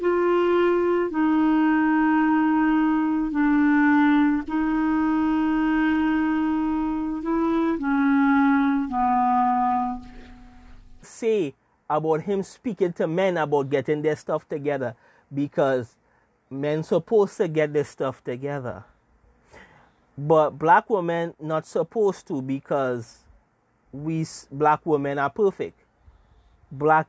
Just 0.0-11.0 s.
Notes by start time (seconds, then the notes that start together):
0.00 F4
1.10 D#4
3.31 D4
4.47 D#4
7.22 E4
7.78 C#4
8.88 B3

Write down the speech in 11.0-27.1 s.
say about him speaking to men about getting their stuff together because men supposed to get their stuff together. But black women not supposed to because we black women are perfect. Black